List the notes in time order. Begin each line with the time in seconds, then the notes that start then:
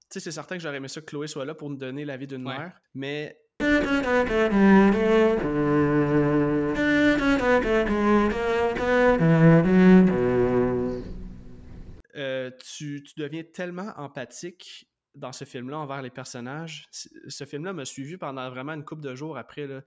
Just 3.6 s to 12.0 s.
3.60 D4
3.84 C#4
4.04 B3
4.28 A3
4.51 G3
4.92 A3
5.42 D3
6.75 D4
7.19 C#4
7.39 B3
7.63 A3
7.88 G#3
8.30 A#3
8.79 B3
9.19 E3
9.63 F#3
10.10 B2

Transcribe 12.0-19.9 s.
euh, tu, deviens tellement empathique dans ce film-là envers les personnages. Ce film-là m'a suivi pendant vraiment une couple de jours après.